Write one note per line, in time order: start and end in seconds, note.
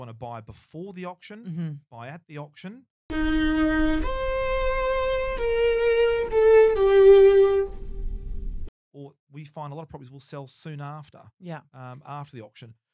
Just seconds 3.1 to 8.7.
3.10 4.01 D#4
4.02 5.37 C5
5.37 6.28 A#4
6.31 6.75 A4
6.75 7.66 G4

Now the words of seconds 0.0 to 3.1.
want to buy before the auction, hmm buy at the auction,